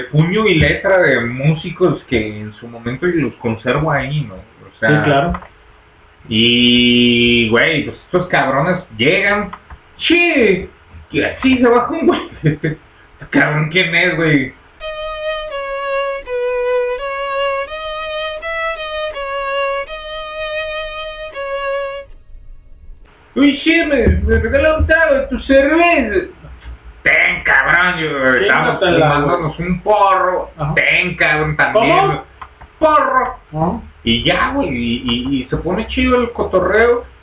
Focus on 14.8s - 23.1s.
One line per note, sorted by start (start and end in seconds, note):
14.80 15.50 D#5
15.50 16.22 C#5
16.26 16.98 B4
16.98 17.67 C#5
17.67 18.39 D#5
18.41 18.76 E5
18.76 19.12 D#5
19.14 19.86 C#5
19.86 21.31 D#5
21.33 22.06 C#5